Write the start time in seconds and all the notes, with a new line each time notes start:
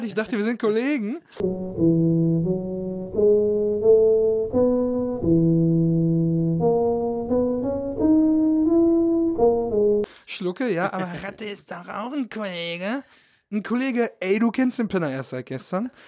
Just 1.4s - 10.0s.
1.40 F#3
1.77 E3
2.43 F#3
3.15 G#3
3.81 A3
4.52 B3
5.22 E3
6.59 A#3
7.28 B3
7.62 C#4
7.99 D#4
8.65 E4
9.38 A#3
9.70 G#3